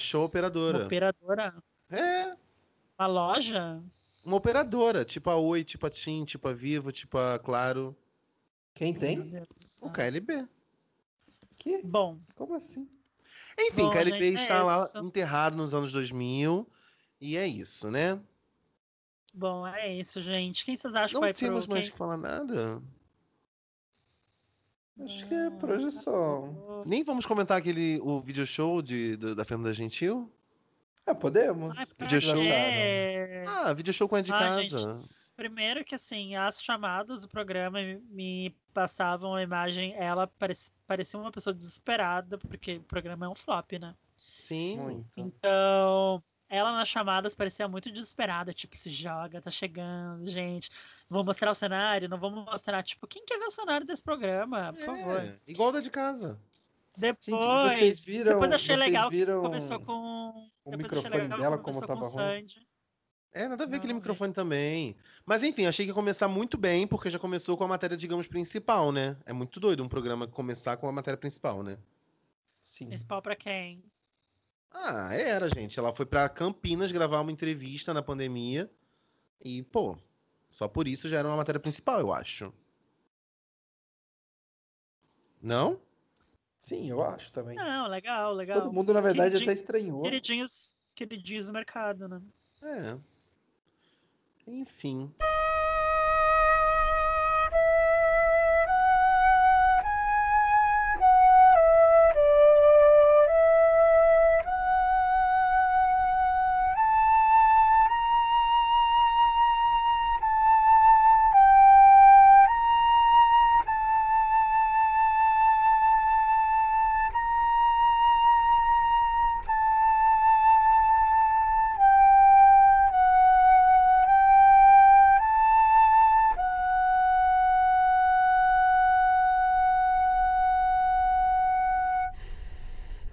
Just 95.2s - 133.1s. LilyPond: \new Staff \with { instrumentName = "flute" } { \time 4/4 \tempo 4 = 52 dis''2 e''4 fis''4 | gis''4 fis''8 e''8 d''4 e''4 | fis''2 a''4 ais''4~ | ais''4 a''4 g''4 ais''4 |
a''2. ais''4~ | ais''4 a''2 g''4 | fis''4 g''4 a''4 fis''4~ | fis''1 | }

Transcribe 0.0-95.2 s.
show Uma operadora. operadora? É, Uma loja? uma operadora. Tipo a Oi, tipo a TIM, tipo a Vivo, tipo a Claro. Quem tem? O KLB. Que? Bom, Como assim? Enfim, Bom, KLB gente, é está lá isso. enterrado nos anos 2000. E é isso, né? bom, é isso, gente. Quem vocês acham que Não vai temos pro. mais Quem... que falar nada. Acho que é por hoje só. Nem vamos comentar aquele o video show de, do- da Fernanda Gentil. Ah, podemos? Que Video show. acharam? Ah, video show com a de Ah, casa. Primeiro que assim, as chamadas do programa me- passavam a imagem, ela parec- parecia uma pessoa desesperada, porque o programa é um flop, né? Sim. Muito. Então, ela nas chamadas parecia muito desesperada, tipo, se joga, tá chegando, gente. Vou mostrar o cenário, não vamos mostrar, tipo, quem quer ver o cenário desse programa, por favor. É, igual da de casa. Depois, vocês viram- depois achei vocês legal que viram começou com. o depois achei microfone dela, como com tava ruim? Sandy. É, nada a ver aquele Não, microfone também. Mas enfim, achei que ia começar muito bem, porque já começou com a matéria, digamos, principal, né? É muito doido um programa começar com a matéria principal, né? Sim. Principal pra quem? Ah, era, gente. Ela foi pra Campinas gravar uma entrevista na pandemia. E, pô, só por isso já era uma matéria principal, eu acho. Não? Sim, eu acho também. Não, legal, legal. Todo mundo, na verdade, Queridinho- até estranhou. Queridinhos, queridinhos do mercado, né? É. Enfim.